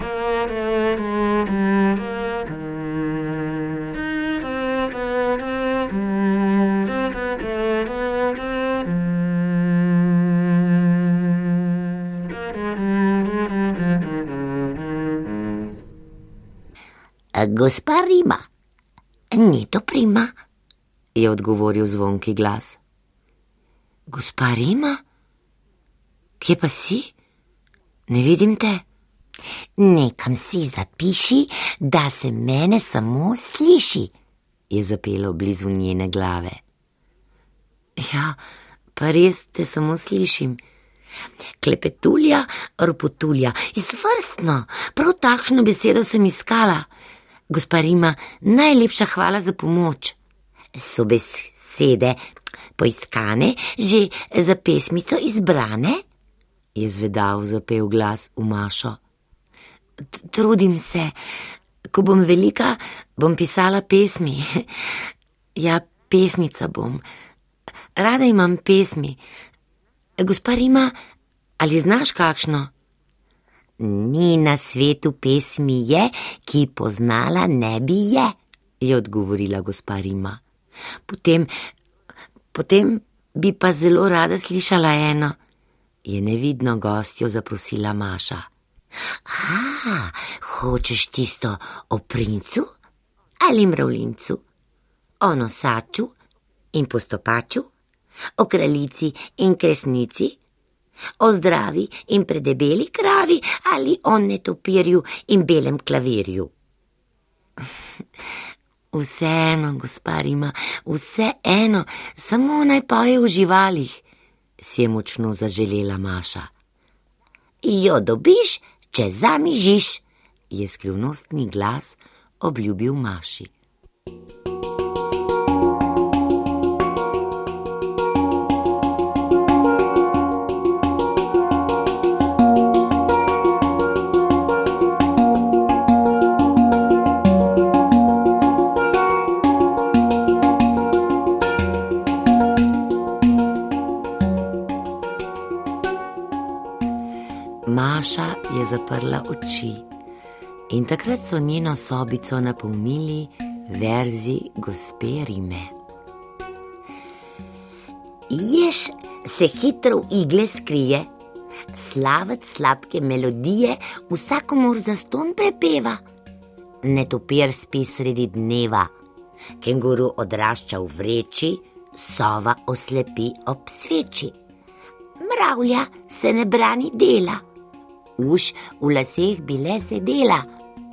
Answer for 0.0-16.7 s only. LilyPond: \new Staff \with { instrumentName = "cello" } { \time 4/4 \tempo 4 = 122 ais4 a4 gis4 g4 | ais4 dis2. | dis'4 c'4 b4 c'4 | g2 c'8 b8 a4 |
b4 c'4 f2~ | f1~ | f4 ais8 gis8 g4 gis8 g8 | f8 dis8 cis4 dis4 gis,4 | }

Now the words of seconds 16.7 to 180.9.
Gospa Rima, ni to prima, je odgovoril zvonki glas. Gospa Rima, kje pa si? Ne vidim te. Nekam si zapiši, da se mene samo sliši, je zapelo blizu njene glave. Ja, pa res te samo slišim. Klepetulja, ropotulja, izvrstno, prav takšno besedo sem iskala. Gospa Rima, najlepša hvala za pomoč. So besede poiskane, že za pesmico izbrane? je zvedav zapel glas v Mašo. Trudim se, ko bom velika, bom pisala pesmi. Ja, pesnica bom. Rada imam pesmi. Gospa Rima, ali znaš kakšno? Ni na svetu pesmi je, ki poznala ne bi je, je odgovorila gospa Rima. Potem, potem bi pa zelo rada slišala eno, je nevidno gostjo zaprosila Maša. A, hočeš tisto o princu ali mravljincu, o nosaču in postopaču, o kraljici in kresnici, o zdravi in predebeli kravi ali o netopirju in belem klavirju. Vseeno, gospa Rima, vseeno, samo naj poje v živalih, si je močno zaželela Maša. Jo dobiš, če zamižiš, je skrivnostni glas obljubil Maši. Zaprla oči in takrat so njeno sobico napolnili verzi gospe Rime. Jež se hitro v igle skrije, slavec sladke melodije vsakomor za ston prepeva. Netopir spi sredi dneva, kenguru odrašča v vreči, sova oslepi ob sveči. mravlja se ne brani dela. Uš v laseh bile sedela,